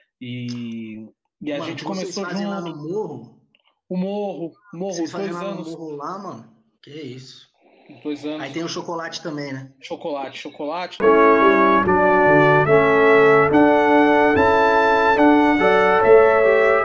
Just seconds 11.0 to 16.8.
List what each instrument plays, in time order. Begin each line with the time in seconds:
11.00 tuba A3, trombone C#4, horn E4, trumpet C#5
11.40 tuba G3
11.85 tuba F#3, trombone D4, horn F#4, trumpet D5
12.26 tuba D3
12.65 tuba A3, trombone C#4, horn A4, trumpet E5
13.50 tuba D4, trombone D4, trumpet F#5
14.34 tuba C#4, trombone E4, trumpet A5
15.15 trombone D4, tuba D4, trumpet F#5
15.59 tuba F#3, trombone A4, horn D5
15.98 tuba A3, horn C#5, trumpet E5
16.43 trombone G4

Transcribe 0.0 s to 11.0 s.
E, e a Mano, gente começou fazem lá junto. no morro. O Morro, o Morro, Vocês dois lá no anos. morro lá, mano. Que isso. Dois anos. Aí tem o chocolate também, né? Chocolate, chocolate.